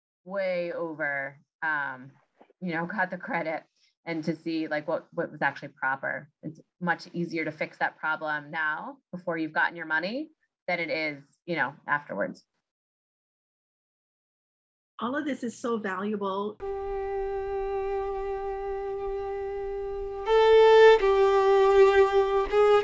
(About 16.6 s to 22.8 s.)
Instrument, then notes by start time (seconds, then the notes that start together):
violin
16.60 G4
20.26 A4
21.00 G4
22.50 G#4